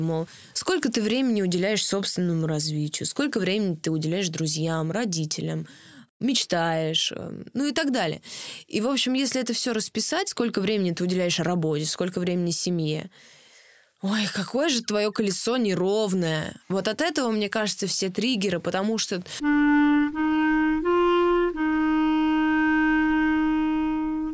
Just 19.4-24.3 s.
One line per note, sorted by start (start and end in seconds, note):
19.40 20.11 D4
20.12 20.81 D#4
20.81 21.52 F4
21.53 24.33 D#4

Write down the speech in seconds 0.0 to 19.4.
Мол, сколько ты времени уделяешь собственному развитию, сколько времени ты уделяешь друзьям, родителям, мечтаешь, э, ну и так далее. И, в общем, если это все расписать, сколько времени ты уделяешь работе, сколько времени семье, Ой, какое же твое колесо неровное. Вот от этого, мне кажется, все триггеры, потому что